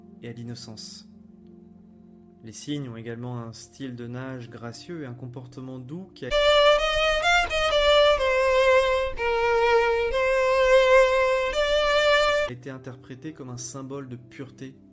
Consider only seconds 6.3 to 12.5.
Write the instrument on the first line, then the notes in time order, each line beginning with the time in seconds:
violin
6.30 D5
6.78 D#5
7.22 F5
7.50 D#5
7.70 D5
8.17 C5
9.17 A#4
10.11 C5
11.53 D5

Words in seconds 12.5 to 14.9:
été interprété comme un symbole de pureté